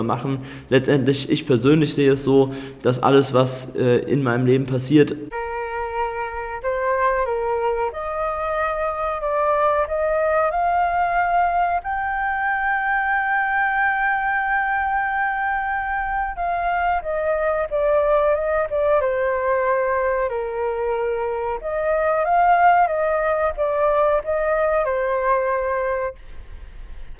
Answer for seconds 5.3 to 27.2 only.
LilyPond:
\new Staff \with { instrumentName = "flute" } { \time 4/4 \tempo 4 = 92 ais'2 c''4 ais'4 | dis''2 d''4 dis''4 | f''2 g''2~ | g''1~ |
g''4 f''4 dis''4 d''4 | dis''8 d''8 c''2 ais'4~ | ais'4 dis''4 f''4 dis''4 | d''4 dis''4 c''2 | }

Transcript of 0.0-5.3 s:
machen. Letztendlich, ich persönlich sehe es so, dass alles, was äh, in meinem Leben passiert,